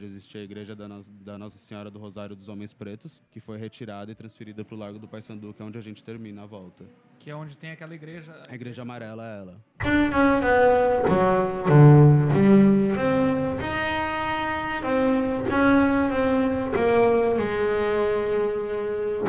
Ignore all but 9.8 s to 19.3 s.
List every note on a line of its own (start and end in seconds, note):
9.83 10.11 D4
10.11 10.42 C#4
10.42 11.05 B3
11.08 11.68 F#3
11.68 12.31 D3
12.33 12.96 G3
12.96 13.59 C4
13.60 14.82 D#4
14.82 15.46 C4
15.50 16.10 C#4
16.10 16.73 C4
16.75 17.38 A#3
17.38 19.28 G#3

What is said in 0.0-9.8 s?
existia a igreja da, Nos- da Nossa Senhora do Rosário dos Homens Pretos, que foi retirada e transferida para o Largo do Paissandu, que é onde a gente termina a volta. Que é onde tem aquela igreja... A igreja amarela é ela.